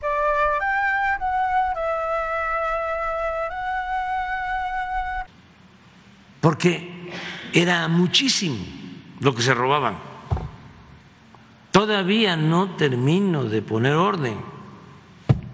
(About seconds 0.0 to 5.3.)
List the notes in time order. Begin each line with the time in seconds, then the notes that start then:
0.02 D5
0.60 G5
1.18 F#5
1.74 E5
3.49 F#5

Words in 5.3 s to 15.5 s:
porque era muchísimo lo que se robaban. Todavía no termino de poner orden.